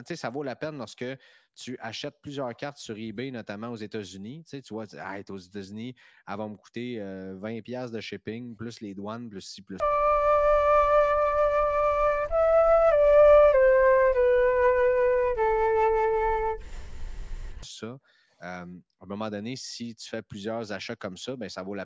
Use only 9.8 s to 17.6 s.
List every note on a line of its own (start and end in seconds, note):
9.80 12.27 D5
12.29 12.91 E5
12.91 13.52 D5
13.52 14.13 C5
14.13 15.36 B4
15.36 16.60 A4